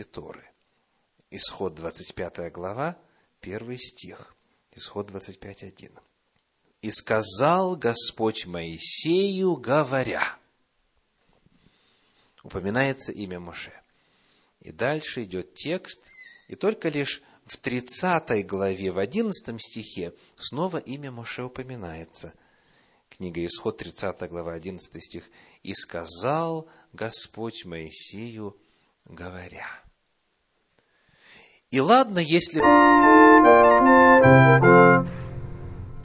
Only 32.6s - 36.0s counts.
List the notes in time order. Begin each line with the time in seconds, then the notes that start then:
32.60 D4 F4 D5 A#5
33.01 D#4 A4 A5
33.43 A#3 D5 G5
33.63 A5
33.70 A#5
33.80 C4 C5 A5
34.20 C3 E4 G5
34.44 A#4
34.60 F3 C4 A4 F5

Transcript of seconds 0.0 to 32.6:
Торы. Исход 25 глава, Первый стих, исход 25.1. «И сказал Господь Моисею, говоря». Упоминается имя Моше. И дальше идет текст, и только лишь в 30 главе, в 11 стихе, снова имя Моше упоминается. Книга Исход, 30 глава, 11 стих. «И сказал Господь Моисею, говоря». И ладно, если